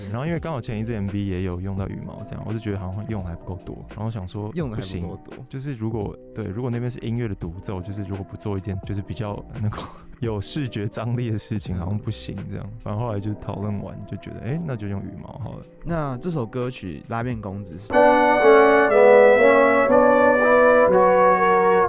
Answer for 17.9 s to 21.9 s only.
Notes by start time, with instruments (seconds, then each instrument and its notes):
17.90 tuba B3, trombone D4, horn D5, trumpet F#5
18.40 tuba A3, trombone C#4
18.88 tuba G#3, trombone B3, trumpet E5
19.36 tuba A#3, trombone C#4, horn C#5
19.87 tuba B3, trombone D4, trumpet D5
20.41 trombone E4, horn B4
20.87 tuba F#3, trombone F#4, trumpet C#5
21.38 horn A#4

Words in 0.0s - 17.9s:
然后因为刚好前一支 MV 也有用到羽毛，这样我就觉得好像用的还不够多。然后想说用的还不够多，就是如果对，如果那边是音乐的独奏，就是如果不做一件就是比较那个有视觉张力的事情，好像不行这样。然后后来就讨论完，就觉得哎、欸，那就用羽毛好了。那这首歌曲《拉面公子》